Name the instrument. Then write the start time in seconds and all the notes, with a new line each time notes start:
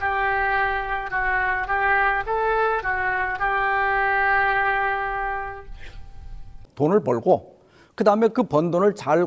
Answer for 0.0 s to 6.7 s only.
oboe
0.00 G4
1.10 F#4
1.67 G4
2.26 A4
2.83 F#4
3.39 G4